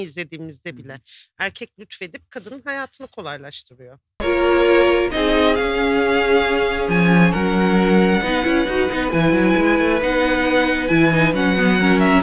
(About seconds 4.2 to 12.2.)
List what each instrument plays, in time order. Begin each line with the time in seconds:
4.20 cello A#3, viola F4, violin A#4 C#5
5.10 cello C4, viola D#4, violin G#4 D#5
5.55 viola C#4, cello C#4, violin F5
6.88 cello F3, violin G#5
7.31 cello F#3, violin A#4 F#5
8.21 cello B3, viola D#4, violin B4
8.43 cello C#4, viola E4
8.66 cello D#4, viola F#4
8.88 cello B3, viola D#4
9.10 cello E3, viola E4, violin G#5
9.32 cello F#3
9.56 cello G#3
9.79 cello A3
10.01 cello B3, viola D#4, violin F#5
10.87 cello E3, viola E4, violin G#5
11.12 viola D#4
11.33 cello F#3, viola C#4, violin F#5
11.57 viola B3
11.79 viola C#4, violin A#4
11.99 violin E5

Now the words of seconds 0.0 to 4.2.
izlediğimizde bile. Erkek lütfedip kadının hayatını kolaylaştırıyor.